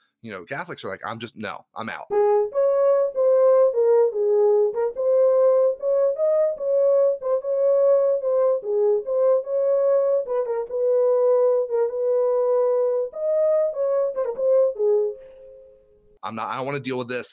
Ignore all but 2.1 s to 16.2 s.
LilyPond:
\new Staff \with { instrumentName = "horn" } { \time 4/4 \tempo 4 = 147 gis'4 cis''4. c''4. | ais'4 gis'4. ais'8 c''4~ | c''4 cis''4 dis''4 cis''4~ | cis''8 c''8 cis''2 c''4 |
gis'4 c''4 cis''2 | b'8 ais'8 b'2~ b'8 ais'8 | b'2. dis''4~ | dis''8 cis''4 c''16 ais'16 c''4 gis'4 | }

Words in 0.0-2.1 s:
you know, Catholics are like, I'm just no, I'm out.